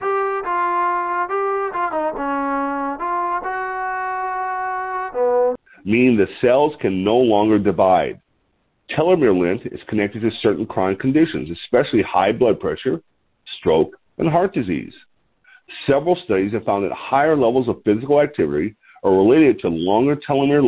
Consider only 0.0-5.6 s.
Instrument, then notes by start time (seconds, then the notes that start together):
trombone
0.01 G4
0.44 F4
1.29 G4
1.73 F4
1.91 D#4
2.16 C#4
2.99 F4
3.43 F#4
5.13 B3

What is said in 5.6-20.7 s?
meaning the cells can no longer divide. Telomere length is connected to certain chronic conditions, especially high blood pressure, stroke, and heart disease. Several studies have found that higher levels of physical activity are related to longer telomere